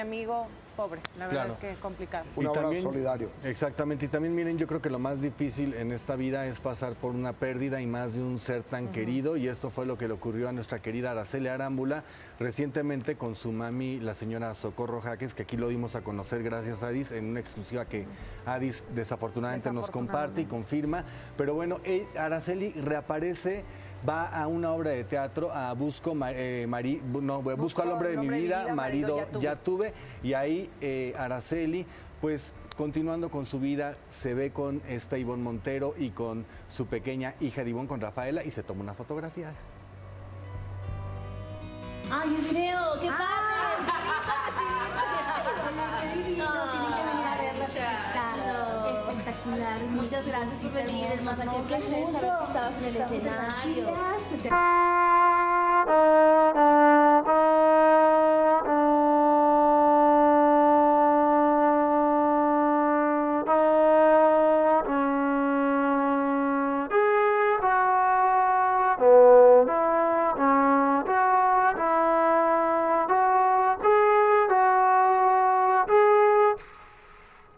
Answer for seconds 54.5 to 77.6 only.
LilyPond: \new Staff \with { instrumentName = "trombone" } { \time 4/4 \tempo 4 = 87 f'2 dis'4 d'4 | dis'2 d'2~ | d'1~ | d'4 dis'2 cis'4~ |
cis'2 gis'4 fis'4~ | fis'4 b4 e'4 cis'4 | fis'4 e'2 fis'4 | gis'4 fis'2 gis'4 | }